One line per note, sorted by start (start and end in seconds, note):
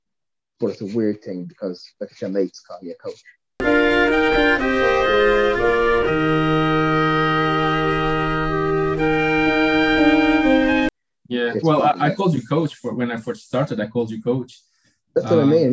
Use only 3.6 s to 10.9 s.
3.60 4.07 D4
3.60 4.09 F4
3.60 4.58 A#4
3.60 4.11 F5
4.07 4.31 D#4
4.07 4.34 D#4
4.07 4.59 G5
4.34 4.57 D4
4.34 4.59 F4
4.57 4.81 C4
4.57 5.05 G4
4.57 5.56 C5
4.57 5.57 D#5
4.81 5.06 A#3
5.05 5.55 G#3
5.05 6.02 F4
5.58 6.06 A#3
5.58 8.49 A#4
5.58 6.05 D5
6.05 9.46 D#3
6.05 8.98 G4
6.05 8.98 D#5
8.49 8.97 G4
8.97 10.89 D#4
8.97 10.43 A#4
8.97 10.67 G5
9.46 9.94 D#4
9.96 10.43 D4
10.43 10.89 C4
10.43 10.89 C5
10.67 10.89 G#5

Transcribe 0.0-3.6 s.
but it's a weird thing because like your mates call you a coach.